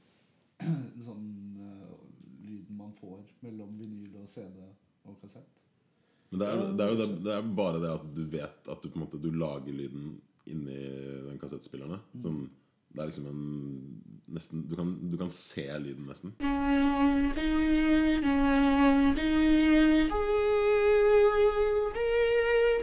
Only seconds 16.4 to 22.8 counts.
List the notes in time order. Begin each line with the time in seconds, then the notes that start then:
16.40 C#4
17.36 D#4
18.22 C#4
19.16 D#4
20.09 G#4
21.94 A#4